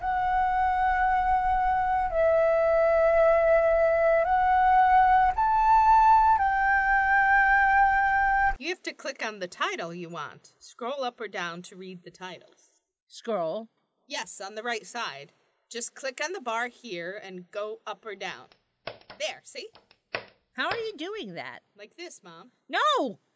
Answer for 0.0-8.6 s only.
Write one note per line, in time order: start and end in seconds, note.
0.00 2.10 F#5
2.10 4.24 E5
4.24 5.31 F#5
5.35 6.38 A5
6.38 8.52 G5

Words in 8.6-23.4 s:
You have to click on the title you want. Scroll up or down to read the titles. Scroll. Yes, on the right side. Just click on the bar here and go up or down. There, see? How are you doing that? Like this, Mom. No!